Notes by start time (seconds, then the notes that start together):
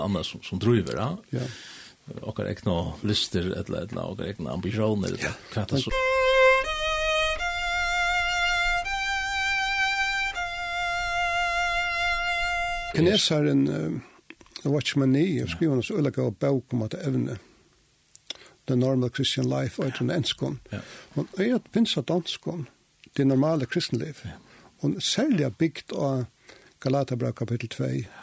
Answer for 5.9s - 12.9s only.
5.91 C5
6.64 D#5
7.38 F5
8.84 G5
10.34 F5